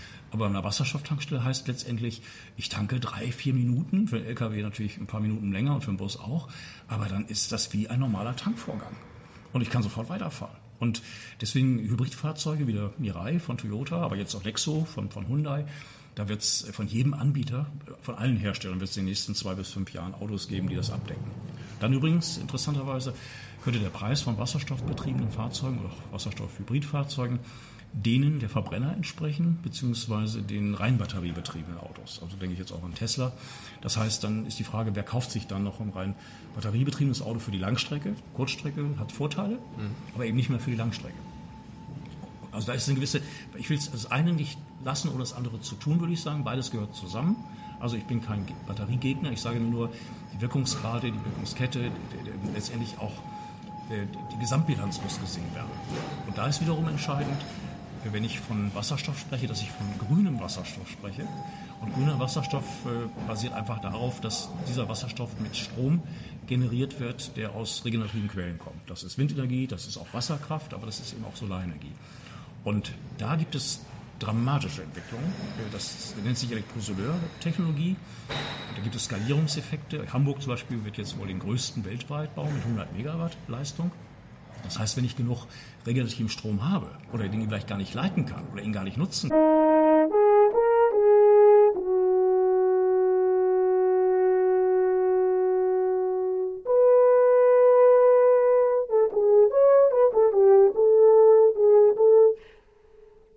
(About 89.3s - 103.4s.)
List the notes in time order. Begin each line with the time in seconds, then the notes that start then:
89.30 D#4
90.10 G#4
90.53 A#4
90.91 G#4
91.75 F#4
96.65 B4
98.89 A4
99.12 G#4
99.50 C#5
99.91 B4
100.13 A4
100.32 G4
100.74 A4
101.55 G#4
101.96 A4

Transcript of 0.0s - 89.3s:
Aber eine Wasserstofftankstelle heißt letztendlich, ich tanke drei, vier Minuten. Für den LKW natürlich ein paar Minuten länger und für den Bus auch. Aber dann ist das wie ein normaler Tankvorgang. Und ich kann sofort weiterfahren. Und deswegen Hybridfahrzeuge wie der Mirai von Toyota, aber jetzt auch Nexo von, von Hyundai, da wird es von jedem Anbieter, von allen Herstellern, wird es in den nächsten zwei bis fünf Jahren Autos geben, die das abdecken. Dann übrigens, interessanterweise, könnte der Preis von wasserstoffbetriebenen Fahrzeugen oder Wasserstoff-Hybridfahrzeugen denen der Verbrenner entsprechen, beziehungsweise den rein batteriebetriebenen Autos. Also denke ich jetzt auch an Tesla. Das heißt, dann ist die Frage, wer kauft sich dann noch ein rein batteriebetriebenes Auto für die Langstrecke? Kurzstrecke hat Vorteile, mhm. aber eben nicht mehr für die Langstrecke. Also da ist eine gewisse, ich will das eine nicht lassen, ohne das andere zu tun, würde ich sagen. Beides gehört zusammen. Also ich bin kein Batteriegegner, ich sage nur, die Wirkungsgrade, die Wirkungskette, letztendlich auch die Gesamtbilanz muss gesehen werden. Und da ist wiederum entscheidend, wenn ich von Wasserstoff spreche, dass ich von grünem Wasserstoff spreche. Und grüner Wasserstoff äh, basiert einfach darauf, dass dieser Wasserstoff mit Strom generiert wird, der aus regenerativen Quellen kommt. Das ist Windenergie, das ist auch Wasserkraft, aber das ist eben auch Solarenergie. Und da gibt es dramatische Entwicklungen. Das nennt sich Elektrosolar-Technologie. Da gibt es Skalierungseffekte. Hamburg zum Beispiel wird jetzt wohl den größten weltweit bauen mit 100 Megawatt Leistung. Das heißt, wenn ich genug regenerativen Strom habe oder den vielleicht gar nicht leiten kann oder ihn gar nicht nutzen